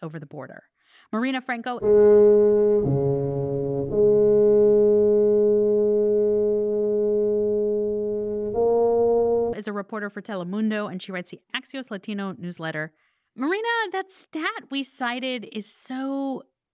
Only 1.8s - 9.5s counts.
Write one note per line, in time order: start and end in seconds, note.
1.81 2.84 G#3
2.84 3.87 C#3
3.90 8.53 G#3
8.53 9.53 A#3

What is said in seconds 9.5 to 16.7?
is a reporter for Telemundo and she writes the Axios Latino newsletter. Marina, that stat we cited is so